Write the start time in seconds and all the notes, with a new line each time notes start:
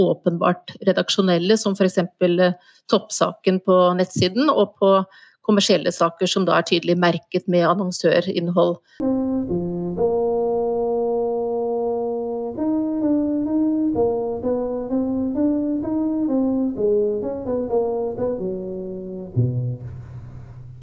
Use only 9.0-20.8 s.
9.00 C4
9.49 F3
9.96 A#3
12.57 D#4
13.01 D4
13.45 D#4
13.95 A#3
14.42 B3
14.89 C4
15.35 D4
15.82 D#4
16.28 C4
16.76 G#3
17.22 C#4
17.45 B3
17.69 A#3
18.17 B3
18.38 F#3
19.35 B2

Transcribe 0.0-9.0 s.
åpenbart redaksjonelle, som f.eks. toppsaken på nettsiden, og på kommersielle saker som da er tydelig merket med annonsørinnhold.